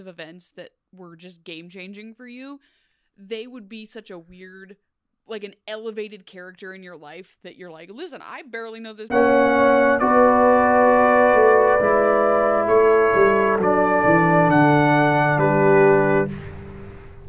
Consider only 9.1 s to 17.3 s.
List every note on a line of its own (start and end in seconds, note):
9.10 10.00 A#3
9.10 10.00 C#4
9.10 10.01 C#5
9.10 9.99 F#5
9.99 11.34 B3
9.99 11.79 F#4
9.99 12.70 B4
9.99 12.67 D5
11.34 11.78 A3
11.80 12.67 G#3
11.80 13.59 E4
12.67 13.11 A3
12.67 15.38 A4
12.67 13.57 C#5
13.14 13.58 G3
13.58 14.03 F#3
13.58 16.28 D4
13.58 14.50 D5
14.04 14.48 E3
14.48 15.37 D3
14.48 15.38 F#5
15.37 16.27 G3
15.37 16.27 G4
15.37 16.28 B4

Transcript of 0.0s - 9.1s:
of events that were just game changing for you, they would be such a weird like an elevated character in your life that you're like, listen, I barely know this